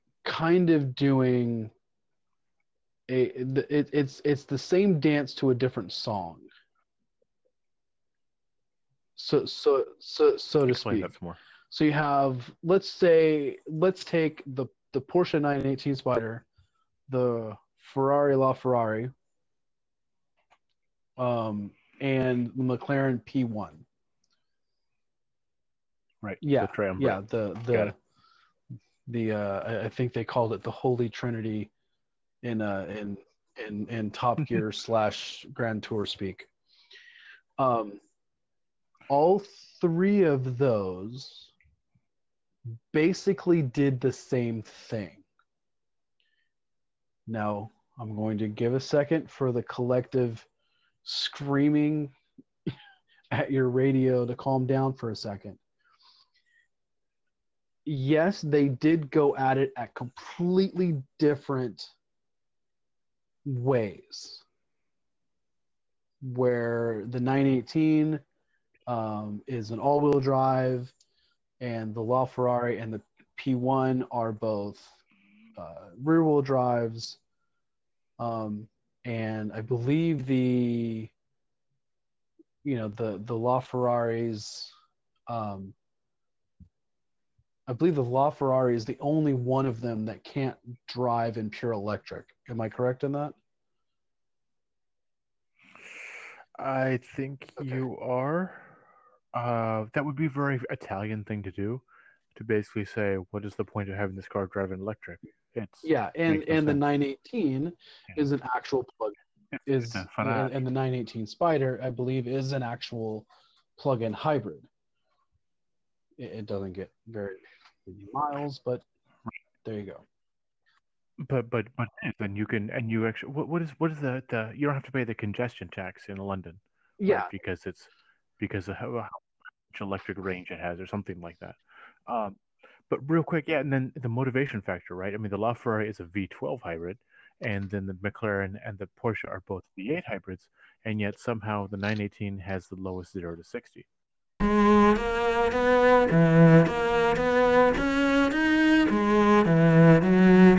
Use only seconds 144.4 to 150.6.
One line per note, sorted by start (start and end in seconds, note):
144.40 144.96 G#3
144.96 145.52 A#3
145.52 146.08 B3
146.10 146.66 E3
146.66 147.16 A#3
147.16 147.72 B3
147.77 148.31 C#4
148.31 148.87 D#4
148.89 149.45 G#3
149.45 150.02 E3
150.02 150.58 F#3